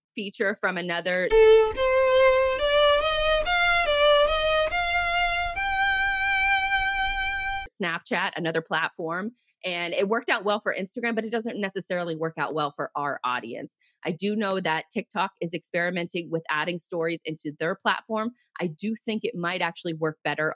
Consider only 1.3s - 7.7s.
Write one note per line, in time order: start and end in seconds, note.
1.30 1.71 A4
1.75 2.59 C5
2.59 3.00 D5
3.00 3.43 D#5
3.45 3.86 F5
3.86 4.27 D5
4.27 4.69 D#5
4.70 5.55 F5
5.55 7.66 G5